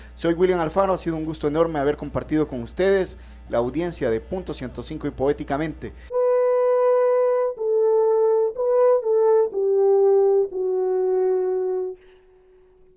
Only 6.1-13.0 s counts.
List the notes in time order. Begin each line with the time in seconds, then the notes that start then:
6.10 B4
7.57 A4
8.55 B4
9.02 A4
9.52 G4
10.51 F#4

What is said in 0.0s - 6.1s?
Soy William Alfaro, ha sido un gusto enorme haber compartido con ustedes la audiencia de Punto 105 y Poéticamente.